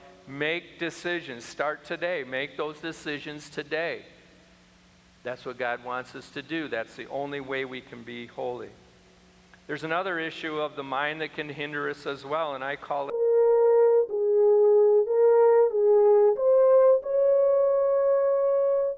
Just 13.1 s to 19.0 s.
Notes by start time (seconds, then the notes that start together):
13.10 A#4
14.08 G#4
15.06 A#4
15.70 G#4
16.36 C5
17.02 C#5